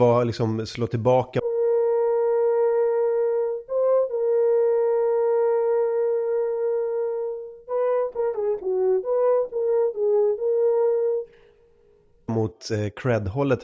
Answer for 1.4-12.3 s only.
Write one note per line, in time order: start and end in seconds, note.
1.40 3.66 A#4
3.68 4.09 C5
4.09 7.67 A#4
7.67 8.12 B4
8.15 8.34 A#4
8.34 8.57 G#4
8.61 9.03 F#4
9.03 9.48 B4
9.51 9.94 A#4
9.94 10.37 G#4
10.37 11.28 A#4